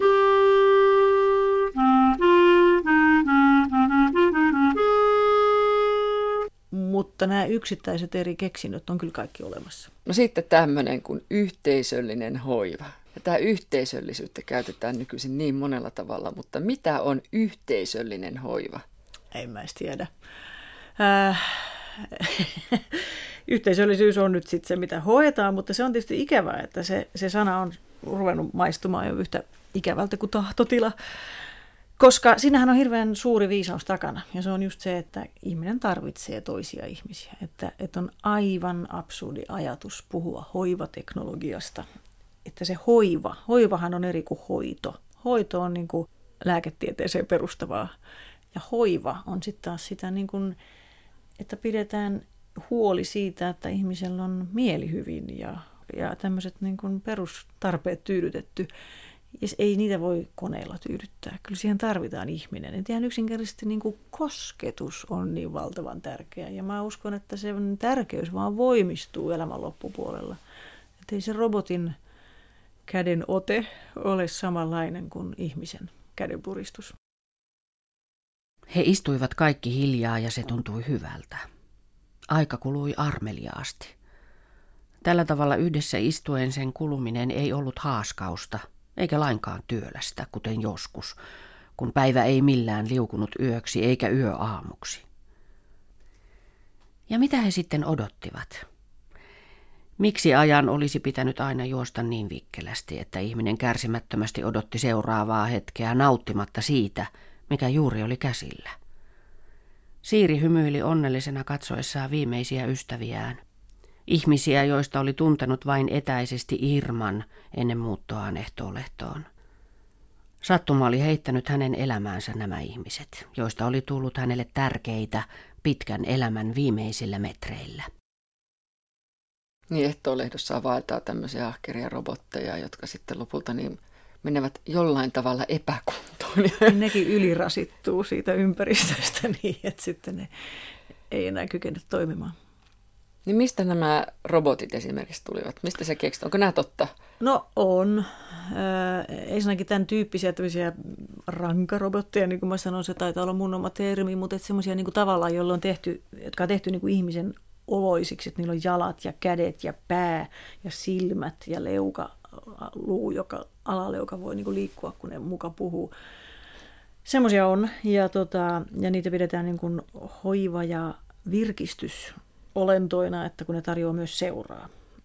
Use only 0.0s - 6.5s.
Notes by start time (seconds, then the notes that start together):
0.00 G4
1.73 C4
2.18 F4
2.82 D#4
3.23 C#4
3.69 C4
3.87 C#4
4.12 F4
4.31 D#4
4.51 C#4
4.74 G#4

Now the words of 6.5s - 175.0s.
mutta nämä yksittäiset eri keksinnöt on kyllä kaikki olemassa. No sitten tämmöinen kuin yhteisöllinen hoiva. Ja tämä yhteisöllisyyttä käytetään nykyisin niin monella tavalla, mutta mitä on yhteisöllinen hoiva? En mä tiedä. Äh, yhteisöllisyys on nyt sitten se, mitä hoetaan, mutta se on tietysti ikävää, että se, se sana on ruvennut maistumaan jo yhtä ikävältä kuin tahtotila. Koska sinähän on hirveän suuri viisaus takana, ja se on just se, että ihminen tarvitsee toisia ihmisiä. Että, että on aivan absurdi ajatus puhua hoivateknologiasta että se hoiva, hoivahan on eri kuin hoito. Hoito on niin kuin lääketieteeseen perustavaa ja hoiva on sitten taas sitä, niin kuin, että pidetään huoli siitä, että ihmisellä on mieli hyvin ja, ja tämmöiset niin kuin perustarpeet tyydytetty. Ja ei niitä voi koneella tyydyttää. Kyllä siihen tarvitaan ihminen. Et ihan yksinkertaisesti niin kuin kosketus on niin valtavan tärkeä. Ja mä uskon, että se tärkeys vaan voimistuu elämän loppupuolella. Että ei se robotin käden ote ole samanlainen kuin ihmisen kädenpuristus. He istuivat kaikki hiljaa ja se tuntui hyvältä. Aika kului armeliaasti. Tällä tavalla yhdessä istuen sen kuluminen ei ollut haaskausta, eikä lainkaan työlästä, kuten joskus, kun päivä ei millään liukunut yöksi eikä yö aamuksi. Ja mitä he sitten odottivat? Miksi ajan olisi pitänyt aina juosta niin vikkelästi, että ihminen kärsimättömästi odotti seuraavaa hetkeä nauttimatta siitä, mikä juuri oli käsillä? Siiri hymyili onnellisena katsoessaan viimeisiä ystäviään. Ihmisiä, joista oli tuntenut vain etäisesti Irman ennen muuttoaan ehtoolehtoon. Sattuma oli heittänyt hänen elämäänsä nämä ihmiset, joista oli tullut hänelle tärkeitä pitkän elämän viimeisillä metreillä. Niin ehtoolehdossa vaeltaa tämmöisiä ahkeria robotteja, jotka sitten lopulta niin menevät jollain tavalla epäkuntoon. Nekin ylirasittuu siitä ympäristöstä niin, että sitten ne ei enää kykene toimimaan. Niin mistä nämä robotit esimerkiksi tulivat? Mistä se keksit? Onko nämä totta? No on. Äh, ensinnäkin tämän tyyppisiä tämmöisiä rankarobotteja, niin kuin mä sanoin, se taitaa olla mun oma termi, mutta semmoisia niin tavallaan, joilla on tehty, jotka on tehty niin kuin ihmisen oloisiksi, että niillä on jalat ja kädet ja pää ja silmät ja leuka, luu, joka, alaleuka voi niin liikkua, kun ne muka puhuu. Semmoisia on, ja, tota, ja niitä pidetään niin kuin hoiva- ja virkistys olentoina, että kun ne tarjoaa myös seuraa